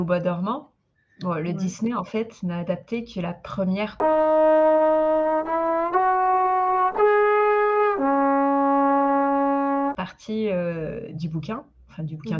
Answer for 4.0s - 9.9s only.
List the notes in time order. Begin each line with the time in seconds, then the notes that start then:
4.00 D#4
5.45 E4
5.92 F#4
6.98 G#4
7.97 C#4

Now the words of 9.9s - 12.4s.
partie euh, du bouquin, enfin du bouquin